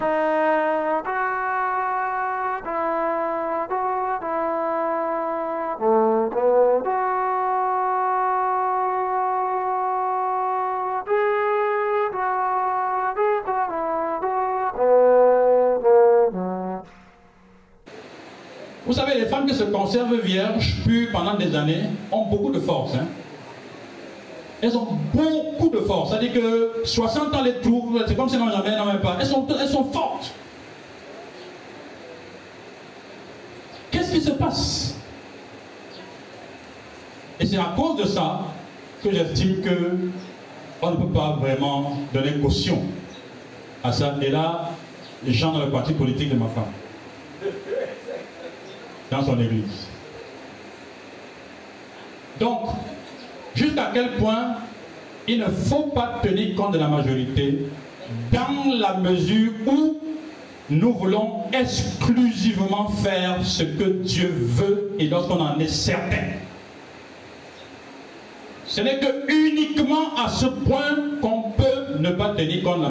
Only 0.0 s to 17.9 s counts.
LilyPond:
\new Staff \with { instrumentName = "trombone" } { \time 4/4 \tempo 4 = 114 dis'2 fis'2~ | fis'4 e'2 fis'4 | e'2. a4 | b4 fis'2.~ |
fis'1~ | fis'4 gis'2 fis'4~ | fis'4 gis'8 fis'8 e'4 fis'4 | b2 ais4 fis4 | }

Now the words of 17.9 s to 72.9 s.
Vous savez, les femmes qui se conservent vierges, puis pendant des années, ont beaucoup de force. Hein. Elles ont beaucoup de force. C'est-à-dire que 60 ans les trouvent, c'est comme si elles n'en même pas. Elles sont, elles sont fortes. Et c'est à cause de ça que j'estime que on ne peut pas vraiment donner caution à ça. Et là, les gens dans le parti politique de ma femme, dans son église. Donc, jusqu'à quel point il ne faut pas tenir compte de la majorité dans la mesure où nous voulons exclusivement faire ce que Dieu veut et lorsqu'on en est certain. Ce n'est que uniquement à ce point qu'on peut ne pas tenir compte de la